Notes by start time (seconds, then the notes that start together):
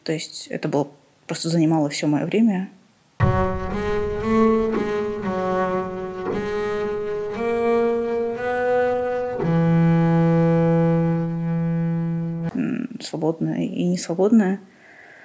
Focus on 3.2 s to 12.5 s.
3.20 F#3
3.72 G#3
4.22 A3
4.75 G#3
5.24 F#3
6.32 G#3
7.36 A#3
8.37 B3
9.43 E3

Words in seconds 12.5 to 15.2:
свободное и несвободное.